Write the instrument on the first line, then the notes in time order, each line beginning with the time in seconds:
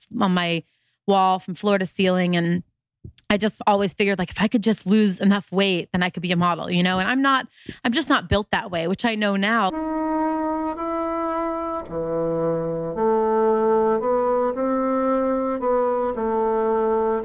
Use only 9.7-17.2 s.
bassoon
9.70 D#4
10.76 E4
11.89 E3
12.95 A3
14.00 B3
14.54 C4
15.59 B3
16.15 A3